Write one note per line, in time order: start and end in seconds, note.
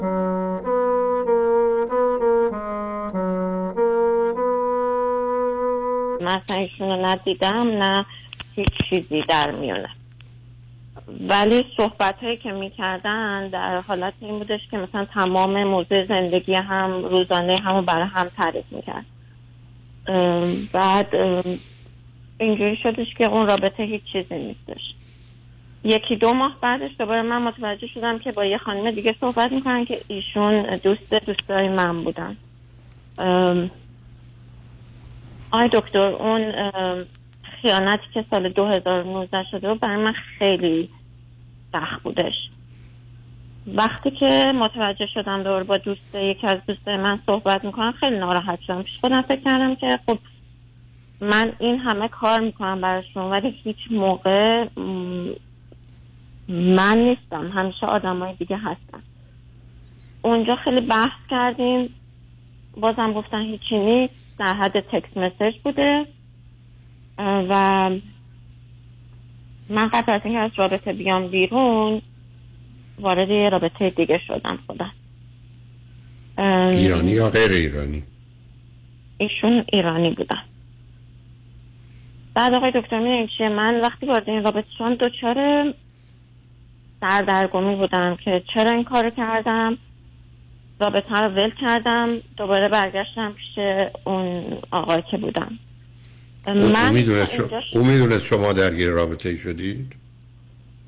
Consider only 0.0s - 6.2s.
0.00 0.62 F#3
0.63 1.25 B3
1.25 1.86 A#3
1.88 2.19 B3
2.19 2.50 A#3
2.50 3.12 G#3
3.12 3.74 F#3
3.75 4.34 A#3
4.34 6.19 B3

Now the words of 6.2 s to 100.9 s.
من اصلا ایشون رو ندیدم نه هیچ چیزی در میونه. ولی صحبت هایی که می‌کردن در حالت این بودش که مثلا تمام موضوع زندگی هم روزانه همو برای هم تعریف می‌کرد. بعد اینجوری شدش که اون رابطه هیچ چیزی نیستش. یکی دو ماه بعدش دوباره من متوجه شدم که با یه خانم دیگه صحبت می‌کنن که ایشون دوست دوستای من بودن. آی دکتر اون خیانتی که سال 2019 شده بود برای من خیلی سخت بودش. وقتی که متوجه شدم دور با دوست یکی از دوستای من صحبت می‌کنم خیلی ناراحت شدم. پیش خودم فکر کردم که خب من این همه کار می‌کنم براشون ولی هیچ موقع من نیستم. همیشه آدمای دیگه هستن. اونجا خیلی بحث کردیم. بازم گفتن هیچی نیست. در حد تکس مسیج بوده. و من قبل از اینکه از رابطه بیام بیرون وارد یه رابطه دیگه شدم خودم ایرانی یا غیر ایرانی؟ ایشون ایرانی بودن. بعد آقای دکتر می‌دونین چیه؟ من وقتی وارد این رابطه شدم دچار سردرگمی بودم که چرا این کارو کردم؟ رابطه رو ول کردم دوباره برگشتم پیش اون آقای که بودم. من تا شما, شما درگیر رابطه ای شدید؟